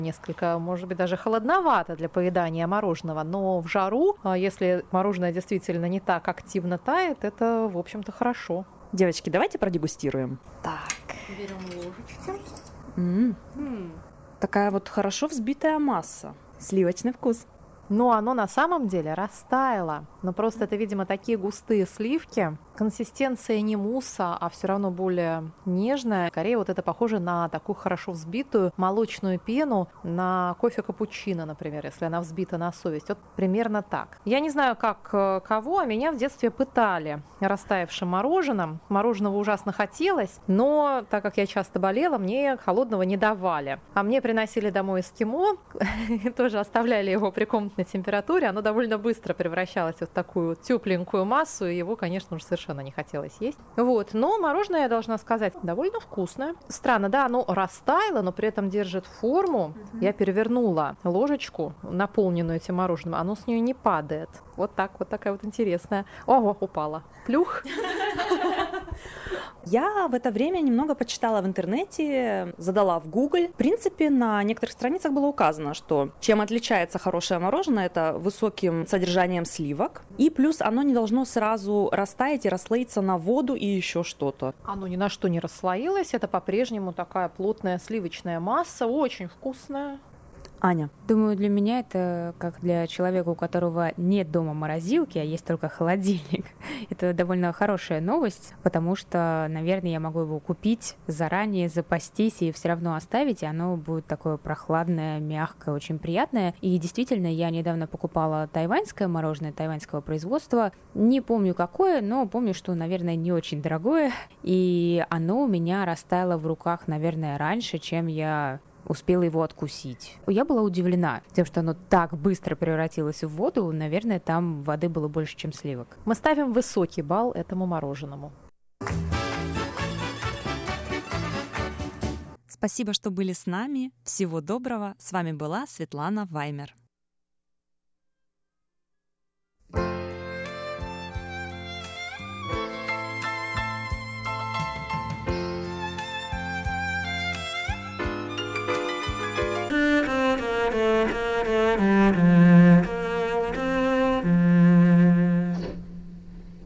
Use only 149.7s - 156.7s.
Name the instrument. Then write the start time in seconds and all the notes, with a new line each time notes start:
cello
149.70 D4
150.06 C4
150.38 A#3
150.71 A3
151.11 A#3
151.45 A3
151.78 G3
152.14 F3
152.84 A#3
153.55 C4
154.23 F3